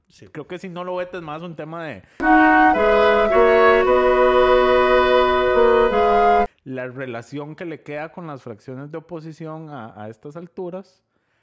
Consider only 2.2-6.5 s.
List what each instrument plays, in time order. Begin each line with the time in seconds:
2.20 bassoon D#4, clarinet D#4, oboe F#4, flute F#5
2.73 bassoon G#3, clarinet G#4, oboe B4, flute E5
3.29 bassoon A#3, clarinet F#4, oboe C#5
3.84 bassoon B3, oboe B4, flute D#5
5.53 bassoon A#3
5.89 bassoon G#3, clarinet G#4, flute F5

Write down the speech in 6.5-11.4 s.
la relación que le queda con las fracciones de oposición a, a estas alturas.